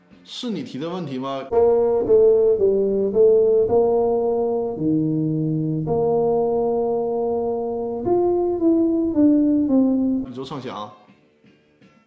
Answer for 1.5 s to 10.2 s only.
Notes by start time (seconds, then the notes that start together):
1.50 A#3
2.06 A3
2.58 G3
3.13 A3
3.68 A#3
4.76 D#3
5.86 A#3
8.05 F4
8.59 E4
9.14 D4
9.68 C4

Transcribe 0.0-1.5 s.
是你提的问题吗？